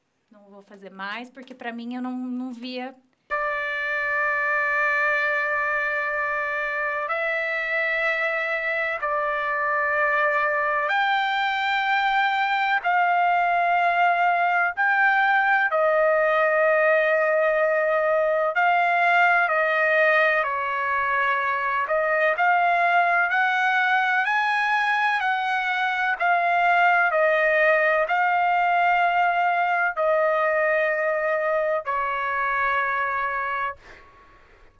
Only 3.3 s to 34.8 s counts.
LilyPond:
\new Staff \with { instrumentName = "trumpet" } { \time 4/4 \tempo 4 = 63 d''1 | e''2 d''2 | g''2 f''2 | g''4 dis''2. |
f''4 dis''4 cis''4. dis''8 | f''4 fis''4 gis''4 fis''4 | f''4 dis''4 f''2 | dis''2 cis''2 | }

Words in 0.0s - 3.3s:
Não vou fazer mais, porque para mim eu não, não via